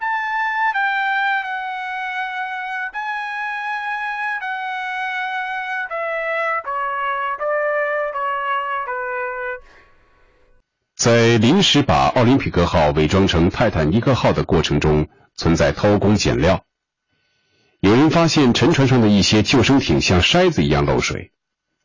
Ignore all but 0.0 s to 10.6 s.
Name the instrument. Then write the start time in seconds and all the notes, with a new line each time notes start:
trumpet
0.00 A5
0.73 G5
1.43 F#5
2.92 G#5
4.40 F#5
5.89 E5
6.64 C#5
7.39 D5
8.13 C#5
8.86 B4